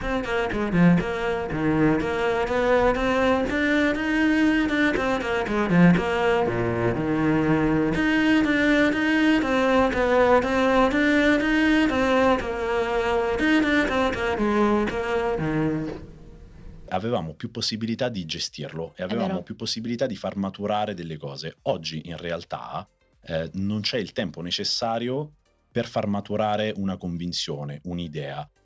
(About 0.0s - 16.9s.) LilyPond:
\new Staff \with { instrumentName = "cello" } { \time 4/4 \tempo 4 = 121 c'8 ais8 gis8 f8 ais4 dis4 | ais4 b4 c'4 d'4 | dis'4. d'8 c'8 ais8 gis8 f8 | ais4 ais,4 dis2 |
dis'4 d'4 dis'4 c'4 | b4 c'4 d'4 dis'4 | c'4 ais2 dis'8 d'8 | c'8 ais8 gis4 ais4 dis4 | }